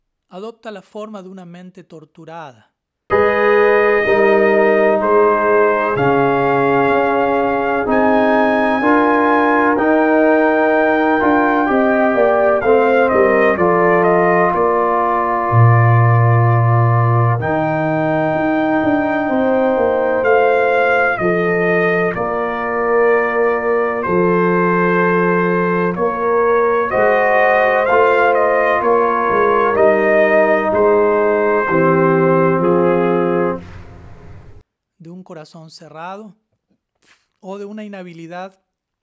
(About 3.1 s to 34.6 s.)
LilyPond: <<
  \new Staff \with { instrumentName = "trumpet" } { \time 4/4 \tempo 4 = 63 dis''2 c''4 f''4~ | f''4 gis''2 g''4~ | g''2 f''8 dis''8 d''8 dis''8 | d''2. g''4~ |
g''2 f''4 dis''4 | d''2 c''2 | cis''4 dis''4 f''8 dis''8 cis''4 | dis''4 c''2 gis'4 | }
  \new Staff \with { instrumentName = "horn" } { \time 4/4 b'4 ais'4 gis'2~ | gis'2 ais'2~ | ais'4 dis''8 d''8 c''8 ais'8 a'4 | ais'1~ |
ais'4 c''2 a'4 | ais'2 a'2 | ais'4 c''2 ais'4~ | ais'4 gis'4 g'4 f'4 | }
  \new Staff \with { instrumentName = "trombone" } { \time 4/4 gis'4 dis'2 cis'4~ | cis'4 dis'4 f'4 dis'4~ | dis'8 f'8 g'4 c'4 f'4~ | f'2. dis'4~ |
dis'2 f'2~ | f'1~ | f'4 fis'4 f'2 | dis'2 c'2 | }
  \new Staff \with { instrumentName = "tuba" } { \time 4/4 gis4 g4 gis4 cis4 | cis'4 c'4 d'4 dis'4~ | dis'8 d'8 c'8 ais8 a8 g8 f4 | ais4 ais,2 dis4 |
dis'8 d'8 c'8 ais8 a4 f4 | ais2 f2 | ais4 gis4 a4 ais8 gis8 | g4 gis4 e4 f4 | }
>>